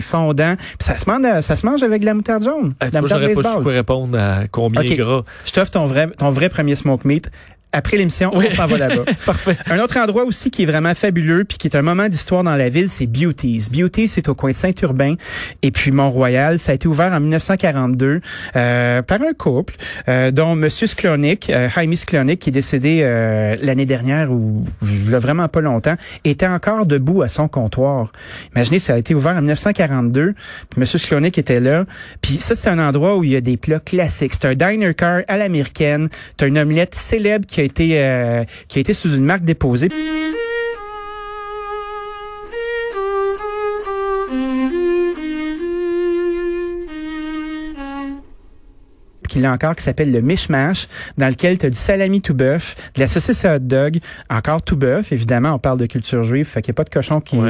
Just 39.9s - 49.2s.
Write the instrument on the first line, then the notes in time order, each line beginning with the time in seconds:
viola
39.90 D#4
40.33 A#4
40.75 G#4
42.51 A#4
42.92 G4
43.38 G#4
43.85 G4
44.27 C4
44.70 F4
45.16 D#4
45.58 F4
46.87 D#4
47.74 C#4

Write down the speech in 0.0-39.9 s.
fondant. Puis ça se mange, ça se mange avec de la moutarde jaune. La moutarde j'aurais pas su répondre à combien Ok. gras. Je t'offre ton vrai, ton vrai premier smoke meat. Après l'émission, Oui. on s'en va là-bas. Parfait. Un autre endroit aussi qui est vraiment fabuleux puis qui est un moment d'histoire dans la ville, c'est Beauties. Beauties, c'est au coin de Saint-Urbain et puis Mont-Royal. Ça a été ouvert en 1942 euh, par un couple, euh, dont Monsieur Sklonick, euh, Jaime Sklonick, qui est décédé euh, l'année dernière ou vraiment pas longtemps, était encore debout à son comptoir. Imaginez, ça a été ouvert en 1942. Puis Monsieur Sklonick était là. Puis ça, c'est un endroit où il y a des plats classiques. C'est un diner car à l'américaine. T'as une omelette célèbre qui a été euh, qui a été sous une marque déposée